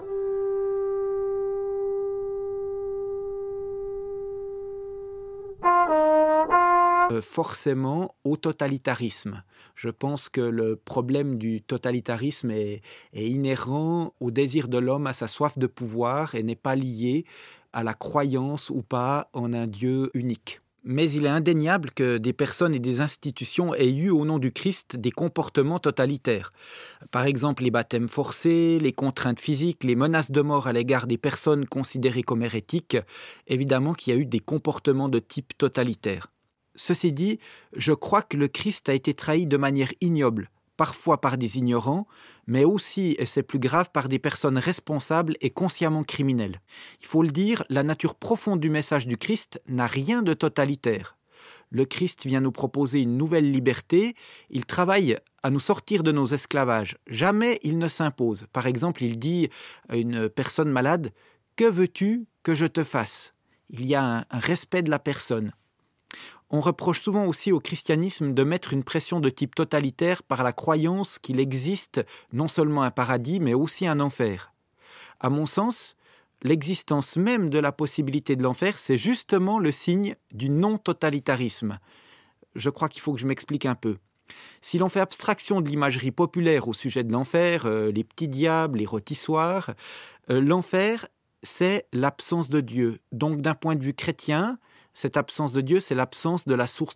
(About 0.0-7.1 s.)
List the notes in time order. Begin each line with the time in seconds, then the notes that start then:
0.00 G4
5.63 F4
5.88 D#4
6.51 F4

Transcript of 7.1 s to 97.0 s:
forcément au totalitarisme. Je pense que le problème du totalitarisme est inhérent au désir de l'homme, à sa soif de pouvoir, et n'est pas lié à la croyance ou pas en un Dieu unique mais il est indéniable que des personnes et des institutions aient eu au nom du Christ des comportements totalitaires. Par exemple, les baptêmes forcés, les contraintes physiques, les menaces de mort à l'égard des personnes considérées comme hérétiques, évidemment qu'il y a eu des comportements de type totalitaire. Ceci dit, je crois que le Christ a été trahi de manière ignoble, parfois par des ignorants, mais aussi, et c'est plus grave, par des personnes responsables et consciemment criminelles. Il faut le dire, la nature profonde du message du Christ n'a rien de totalitaire. Le Christ vient nous proposer une nouvelle liberté, il travaille à nous sortir de nos esclavages. Jamais il ne s'impose. Par exemple, il dit à une personne malade, Que veux-tu que je te fasse? Il y a un, respect de la personne. On reproche souvent aussi au christianisme de mettre une pression de type totalitaire par la croyance qu'il existe non seulement un paradis, mais aussi un enfer. À mon sens, l'existence même de la possibilité de l'enfer, c'est justement le signe du non-totalitarisme. Je crois qu'il faut que je m'explique un peu. Si l'on fait abstraction de l'imagerie populaire au sujet de l'enfer, euh, les petits diables, les rôtissoirs, euh, l'enfer, c'est l'absence de Dieu. Donc d'un point de vue chrétien, cette absence de Dieu, c'est l'absence de la source